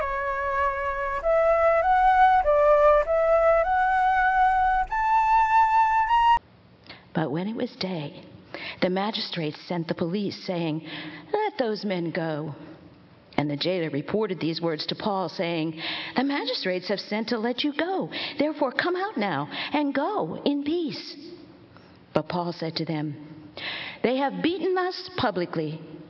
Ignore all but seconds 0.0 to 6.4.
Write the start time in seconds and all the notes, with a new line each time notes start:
0.00 C#5
1.22 E5
1.82 F#5
2.43 D5
3.06 E5
3.63 F#5
4.89 A5
6.07 A#5